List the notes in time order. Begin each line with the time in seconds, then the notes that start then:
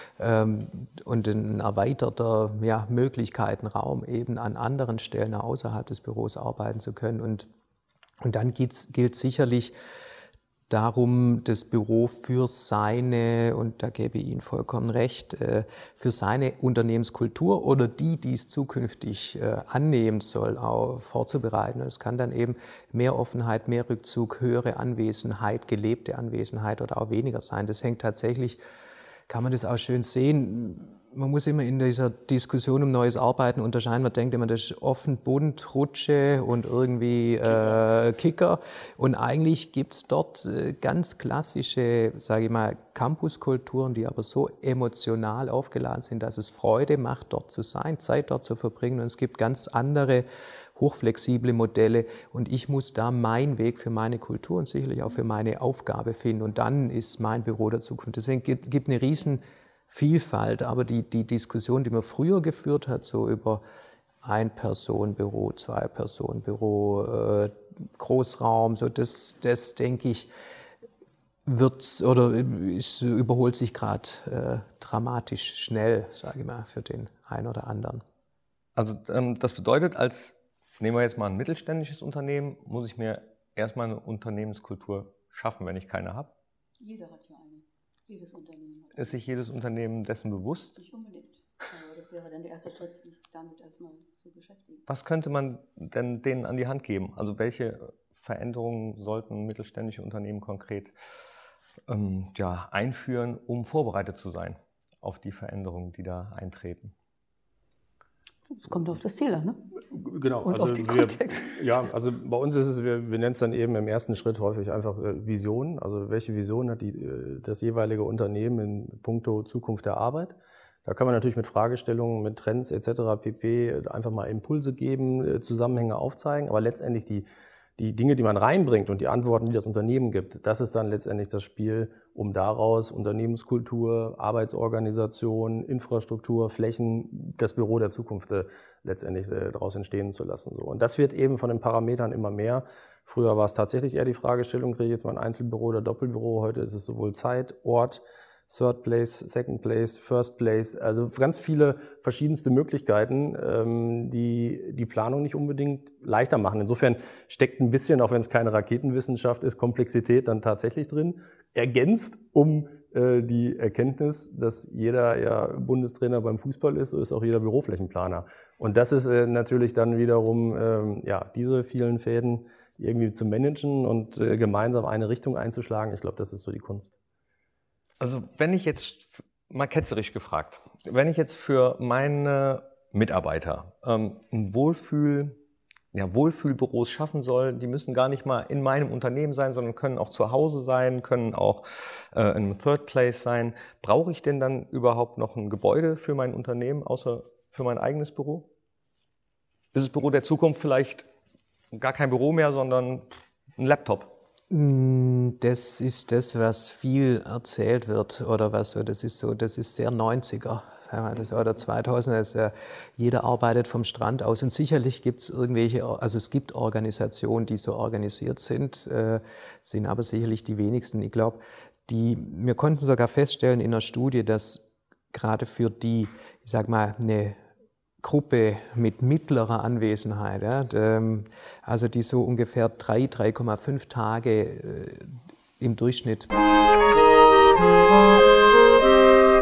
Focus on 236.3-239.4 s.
236.30 G#3 D#4 C5 G#5
236.64 G#4
236.78 C#5 A#5
236.93 D#3 D#5
237.28 G4
237.54 F3 G#4 C5 G#5
237.88 G3
238.17 G#3 C5
238.50 A#3
238.79 C4 G4 D#5